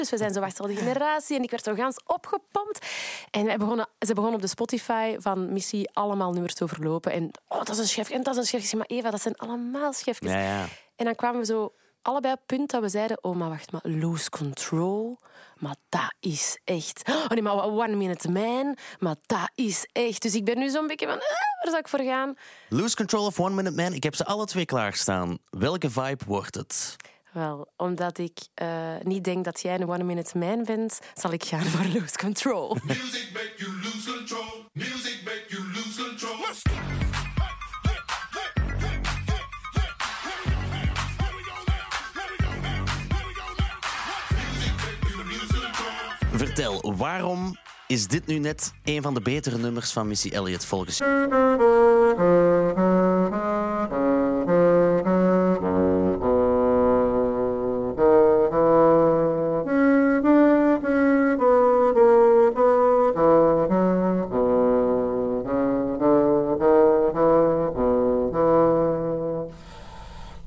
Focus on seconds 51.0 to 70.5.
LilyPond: \new Staff \with { instrumentName = "bassoon" } { \time 4/4 \tempo 4 = 104 cis'8 c'8 ais4 f4 fis4 | gis4 cis4 f4 fis4 | fis,4 b,2. | dis4 e2 cis'4 |
d'4 cis'4 b4 ais4 | b4 e4 fis4 b,4~ | b,4 cis4 d4 dis4 | e4 b,4 e2 | }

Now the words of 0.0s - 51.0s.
Dus we zijn zo de generatie. En ik werd zo gans opgepompt. En wij begonnen, ze begonnen op de Spotify van missie allemaal nummers te overlopen. En oh, dat is een chef. En dat is een zei, maar Eva, dat zijn allemaal chefjes. Ja, ja. En dan kwamen we zo allebei op het punt dat we zeiden: Oh, maar wacht, maar lose control. Maar dat is echt. Oh nee, maar One Minute Man. Maar dat is echt. Dus ik ben nu zo'n beetje van: ah, waar zou ik voor gaan? Lose Control of One Minute Man. Ik heb ze alle twee klaarstaan. Welke vibe wordt het? Wel, omdat ik eh, niet denk dat jij een One Minute Man bent, zal ik gaan voor Lose Control. Music make you lose control. Music make you Vertel, waarom is dit nu net een van de betere nummers van Missy Elliott volgens